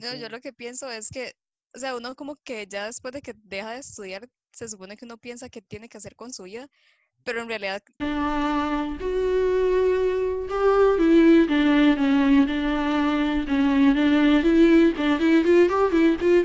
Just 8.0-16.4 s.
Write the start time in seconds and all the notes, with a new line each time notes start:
8.00 D4
9.00 F#4
10.49 G4
10.98 E4
11.48 D4
11.96 C#4
12.46 D4
13.47 C#4
13.95 D4
14.43 E4
14.97 D4
15.19 E4
15.44 F4
15.69 G4
15.91 E4
16.20 F4